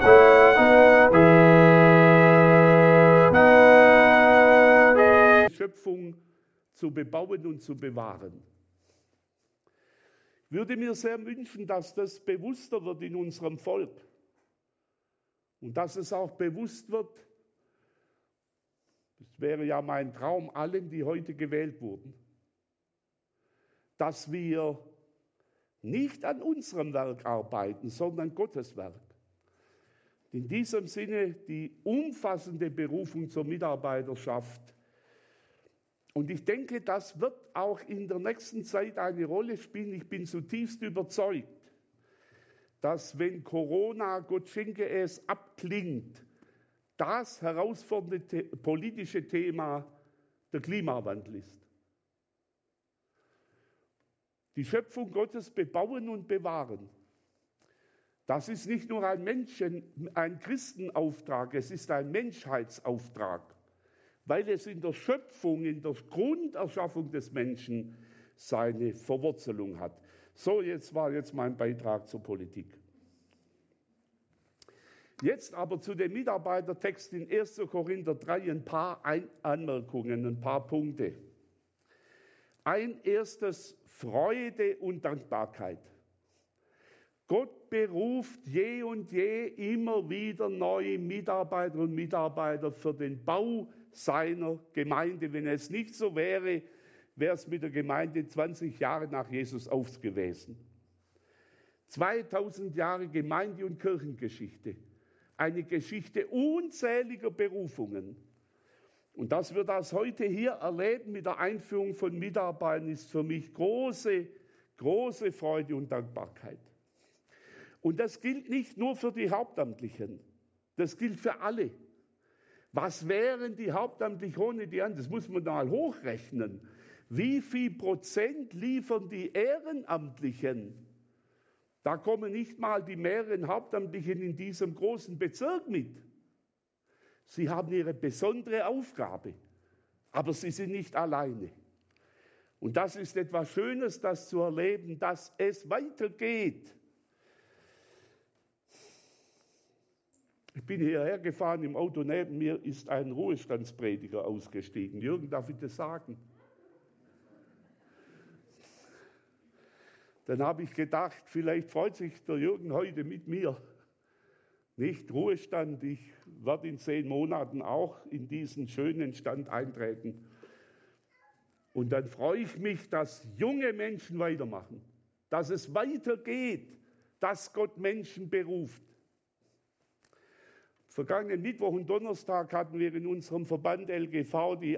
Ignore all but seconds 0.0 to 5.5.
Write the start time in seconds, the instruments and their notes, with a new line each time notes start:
0.00 tuba A3, trombone E4, horn C#5, trumpet F#5
0.55 tuba B3, trombone D#4, horn B4
1.10 tuba E3, trombone G#4, trumpet E5
3.30 tuba B3, trombone D#4, trumpet F#5
4.95 trombone G#4, trumpet D#5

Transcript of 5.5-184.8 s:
Schöpfung zu bebauen und zu bewahren. Ich würde mir sehr wünschen, dass das bewusster wird in unserem Volk und dass es auch bewusst wird, das wäre ja mein Traum allen, die heute gewählt wurden, dass wir nicht an unserem Werk arbeiten, sondern Gottes Werk. In diesem Sinne die umfassende Berufung zur Mitarbeiterschaft. Und ich denke, das wird auch in der nächsten Zeit eine Rolle spielen. Ich bin zutiefst überzeugt, dass wenn Corona, Gott schenke es, abklingt, das herausfordernde politische Thema der Klimawandel ist. Die Schöpfung Gottes bebauen und bewahren. Das ist nicht nur ein Menschen, ein Christenauftrag, es ist ein Menschheitsauftrag. weil es in der Schöpfung, in der Grunderschaffung des Menschen seine Verwurzelung hat. So, jetzt war jetzt mein Beitrag zur Politik. Jetzt aber zu dem Mitarbeitertext in 1. Korinther 3 ein paar Anmerkungen, ein paar Punkte. Ein erstes Freude und Dankbarkeit. Gott beruft je und je immer wieder neue Mitarbeiter und Mitarbeiter für den Bau seiner Gemeinde. Wenn es nicht so wäre, wäre es mit der Gemeinde 20 Jahre nach Jesus auf gewesen. 2000 Jahre Gemeinde- und Kirchengeschichte. Eine Geschichte unzähliger Berufungen. Und dass wir das heute hier erleben mit der Einführung von Mitarbeitern, ist für mich große, große Freude und Dankbarkeit. Und das gilt nicht nur für die Hauptamtlichen, das gilt für alle. Was wären die Hauptamtlichen ohne die anderen? Das muss man mal hochrechnen. Wie viel Prozent liefern die Ehrenamtlichen? Da kommen nicht mal die mehreren Hauptamtlichen in diesem großen Bezirk mit. Sie haben ihre besondere Aufgabe, aber sie sind nicht alleine. Und das ist etwas Schönes, das zu erleben, dass es weitergeht. Ich bin hierher gefahren, im Auto neben mir ist ein Ruhestandsprediger ausgestiegen. Jürgen, darf ich das sagen? Dann habe ich gedacht, vielleicht freut sich der Jürgen heute mit mir. Nicht Ruhestand, ich werde in zehn Monaten auch in diesen schönen Stand eintreten. Und dann freue ich mich, dass junge Menschen weitermachen, dass es weitergeht, dass Gott Menschen beruft. Vergangenen Mittwoch und Donnerstag hatten wir in unserem Verband LGV die